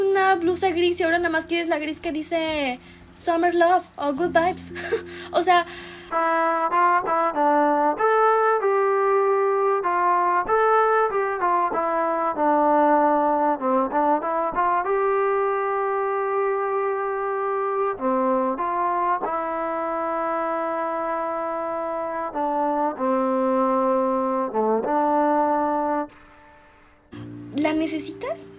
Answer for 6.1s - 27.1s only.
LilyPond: \new Staff \with { instrumentName = "trombone" } { \time 4/4 \tempo 4 = 96 e'4 f'8 e'8 d'4 a'4 | g'2 f'4 a'4 | g'8 f'8 e'4 d'2 | c'8 d'8 e'8 f'8 g'2~ |
g'2. c'4 | f'4 e'2.~ | e'2 d'4 c'4~ | c'4. a8 d'2 | }